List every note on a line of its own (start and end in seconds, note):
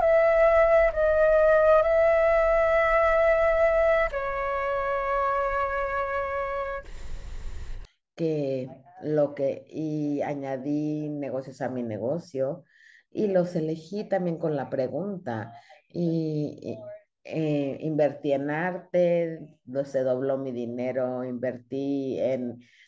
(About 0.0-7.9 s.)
0.00 0.91 E5
0.92 1.82 D#5
1.82 4.09 E5
4.11 6.84 C#5